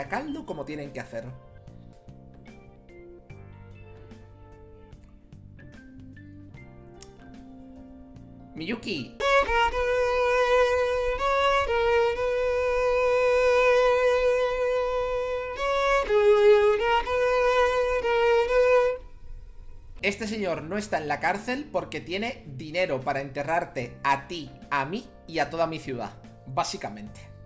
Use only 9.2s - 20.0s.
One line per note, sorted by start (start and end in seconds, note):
9.20 9.44 C#5
9.47 9.71 A#4
9.71 11.18 B4
11.18 11.66 C#5
11.66 12.15 A#4
12.15 15.56 B4
15.56 16.05 C#5
16.07 16.78 G#4
16.78 17.03 A#4
17.05 18.01 B4
18.01 18.47 A#4
18.47 18.96 B4